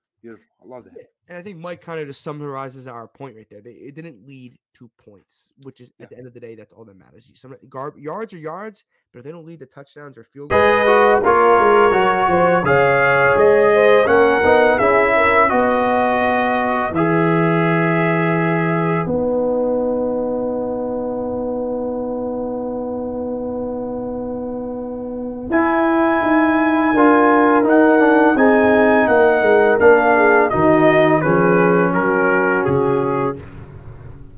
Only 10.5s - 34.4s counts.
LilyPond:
<<
  \new Staff \with { instrumentName = "trumpet" } { \time 4/4 \tempo 4 = 84 dis''4 cis''2 f''4 | dis''4 fis''4 e''4 dis''4~ | dis''4 e''2. | fis''1~ |
fis''1~ | fis''4 gis''2. | fis''4 gis''4 fis''4 f''4 | dis''4 b'4 ais'4 gis'4 | }
  \new Staff \with { instrumentName = "horn" } { \time 4/4 b'4 ais'4. c''8 cis''4~ | cis''8 c''8 ais'4 gis'8 ais'8 b'4~ | b'1~ | b'1~ |
b'1~ | b'2. ais'4~ | ais'4 gis'4 ais'4. gis'8 | fis'4 gis'4 fis'2 | }
  \new Staff \with { instrumentName = "trombone" } { \time 4/4 gis'8 fis'8 f'4 fis'4 gis'4~ | gis'4 cis'8 dis'8 e'4 fis'4~ | fis'4 gis'2. | dis'1~ |
dis'1~ | dis'4 e'2 f'4 | dis'8 d'8 dis'2 d'4 | dis'4 cis'2. | }
  \new Staff \with { instrumentName = "tuba" } { \time 4/4 gis4 ais8 gis8 fis8 f8 cis4 | gis4 ais8 b8 cis'4 b4~ | b4 e2. | b1~ |
b1~ | b4 e'4 dis'4 d'4 | dis'4 c'4 ais8 gis8 ais4 | dis4 f4 fis4 cis4 | }
>>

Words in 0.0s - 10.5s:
Beautiful. I love that. And I think Mike kind of just summarizes our point right there. They, it didn't lead to points, which is yeah. at the end of the day, that's all that matters. You some gar- yards are yards, but if they don't lead to touchdowns or field